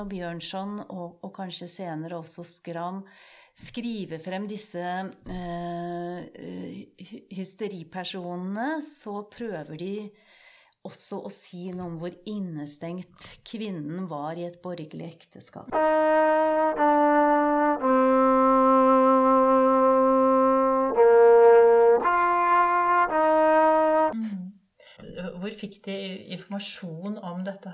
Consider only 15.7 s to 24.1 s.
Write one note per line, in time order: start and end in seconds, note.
15.73 16.76 D#4
16.76 17.79 D4
17.79 20.94 C4
20.94 22.00 A#3
22.03 23.09 F4
23.09 24.13 D#4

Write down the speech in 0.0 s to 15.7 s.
og Bjørnson, og, og, kanskje senere også Skram, skriver frem disse eh, hysteripersonene, så prøver de også å si noe om hvor innestengt kvinnen var i et borgerlig ekteskap.